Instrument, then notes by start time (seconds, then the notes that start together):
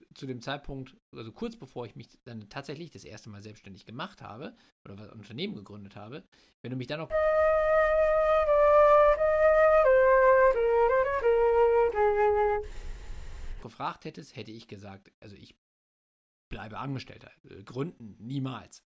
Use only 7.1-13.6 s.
flute
7.10 D#5
8.46 D5
9.16 D#5
9.84 C5
10.54 A#4
10.88 C5
11.03 C#5
11.22 A#4
11.93 G#4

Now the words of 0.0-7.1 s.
zu dem Zeitpunkt, also kurz bevor ich mich dann tatsächlich das erste Mal selbstständig gemacht habe oder ein Unternehmen gegründet habe, wenn du mich dann noch